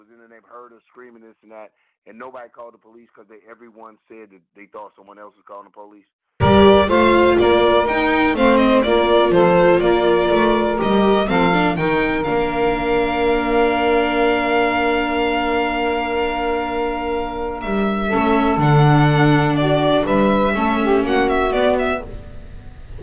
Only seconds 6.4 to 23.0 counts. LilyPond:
<<
  \new Staff \with { instrumentName = "violin" } { \time 4/4 \tempo 4 = 123 d''4 f''4 d''4 g''4 | f''8 dis''8 d''4 c''4 d''4~ | d''4 dis''4 f''4 g''4 | f''1~ |
f''1~ | f''2. e''4~ | e''4 fis''2 d''4 | e''2 fis''8 e''8 d''8 e''8 | }
  \new Staff \with { instrumentName = "saxophone" } { \time 4/4 ais'4 c''4 ais'2 | c''4 ais'4 a'4 ais'4~ | ais'2 a'4 ais'4~ | ais'1~ |
ais'1~ | ais'1 | a'2. fis'4 | b'4 a'8 g'8 fis'2 | }
  \new Staff \with { instrumentName = "viola" } { \time 4/4 g'4 f'2 dis'4 | c'4 f'2.~ | f'4 g'4 c'8 d'8 dis'4 | d'1~ |
d'1~ | d'1 | cis'4 d'2.~ | d'4 cis'2 b4 | }
  \new Staff \with { instrumentName = "double bass" } { \time 4/4 g4 a4 ais4 dis'4 | a4 ais4 f4 ais4 | a4 g4 f4 dis4 | ais1~ |
ais1~ | ais2. g4 | a4 d2. | g4 a4 ais4 b4 | }
>>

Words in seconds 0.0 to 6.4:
Was in the name, heard her screaming this and that, and nobody called the police because they everyone said that they thought someone else was calling the police,